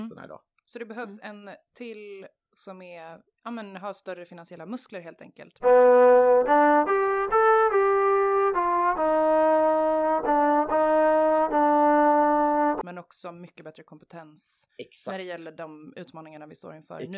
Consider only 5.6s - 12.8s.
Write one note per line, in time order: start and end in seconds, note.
5.62 6.46 B3
6.46 6.86 D4
6.86 7.28 G4
7.31 7.71 A4
7.71 8.54 G4
8.54 8.96 F4
8.96 10.23 D#4
10.25 10.67 D4
10.70 11.50 D#4
11.50 12.77 D4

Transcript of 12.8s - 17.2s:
men också mycket bättre kompetens Exakt. när det gäller de utmaningarna vi står inför nu.